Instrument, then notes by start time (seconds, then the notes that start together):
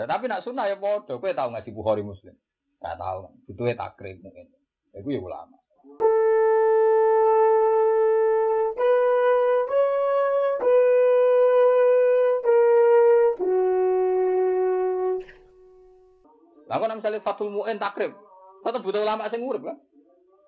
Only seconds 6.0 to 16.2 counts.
horn
6.00 A4
8.77 B4
9.68 C#5
10.61 B4
12.44 A#4
13.39 F#4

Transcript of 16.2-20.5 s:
Lah kok nek misale Fathul Muin takrib, tetep butuh ulama sing urip kan?